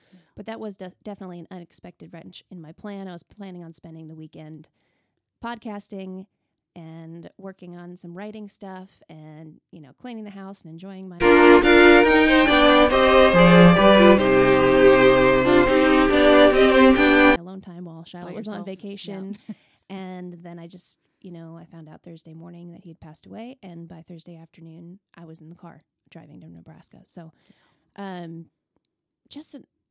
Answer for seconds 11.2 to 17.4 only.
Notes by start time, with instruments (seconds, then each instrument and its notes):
11.20 cello A#3, viola D4, violin F4 A#4
11.62 cello D4, viola F4, violin A#4 F5
12.04 cello D#4, viola D#4, violin G5
12.27 violin C5
12.45 cello B3, viola D4, violin D5
12.89 cello C4, viola G4, violin C5 D#5
13.33 cello F3, viola G#4, violin D5
13.74 cello G3, viola G4, violin B4
13.98 viola F4
14.17 cello C3, viola D#4, violin G4 C5
15.43 viola D4, violin F4
15.65 cello C4, viola D#4, violin G4
16.09 cello B3, viola D4, violin D5
16.51 cello C4, viola C4, violin D#5
16.72 violin C5
16.95 cello B3, viola D4, violin G5